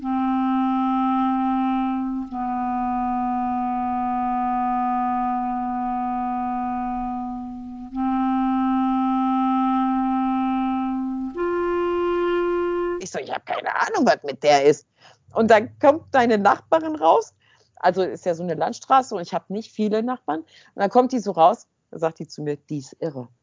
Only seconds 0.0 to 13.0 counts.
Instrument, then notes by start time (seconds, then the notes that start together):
clarinet
0.00 C4
2.28 B3
7.91 C4
11.34 F4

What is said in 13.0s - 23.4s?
Ich so, ich habe keine Ahnung, was mit der ist. Und dann kommt deine Nachbarin raus, also ist ja so eine Landstraße und ich habe nicht viele Nachbarn. Und dann kommt die so raus, sagt die zu mir, die ist irre.